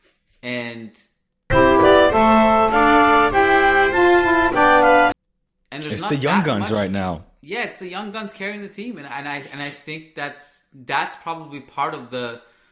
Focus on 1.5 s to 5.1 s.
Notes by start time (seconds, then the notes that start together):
1.50 C4 E4 G4 C5
1.82 B3 D5
2.08 A3 A4 C5 E5
2.70 D4 D5 F5
3.30 E4 G4 C5 G5
3.91 F4 A5
4.22 E4
4.53 B3 D4 D5 G5
4.81 B4 F5